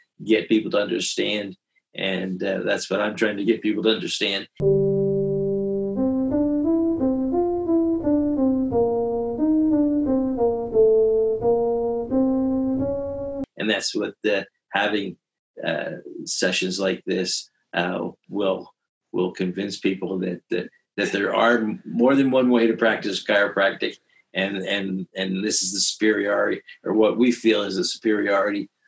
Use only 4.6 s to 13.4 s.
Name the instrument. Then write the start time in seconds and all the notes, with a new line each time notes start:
tuba
4.60 G3
5.95 C4
6.31 D4
6.63 E4
7.00 C4
7.32 F4
7.66 E4
8.03 D4
8.36 C4
8.71 A#3
9.38 D#4
9.70 D4
10.05 C4
10.37 A#3
10.72 A3
11.41 A#3
12.10 C4
12.79 C#4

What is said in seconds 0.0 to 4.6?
get people to understand. And uh, that's what I'm trying to get people to understand.